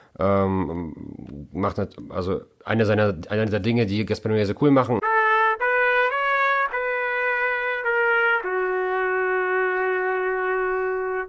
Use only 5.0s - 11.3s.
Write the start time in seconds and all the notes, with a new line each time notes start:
5.02 A4
5.59 B4
6.10 C#5
6.72 B4
7.84 A#4
8.44 F#4